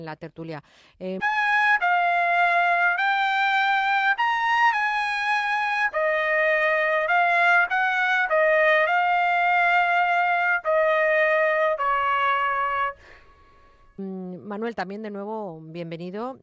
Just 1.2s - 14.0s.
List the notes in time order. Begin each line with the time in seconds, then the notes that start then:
1.20 G#5
1.80 F5
2.97 G5
4.17 A#5
4.72 G#5
5.92 D#5
7.07 F5
7.69 F#5
8.29 D#5
8.86 F5
10.64 D#5
11.77 C#5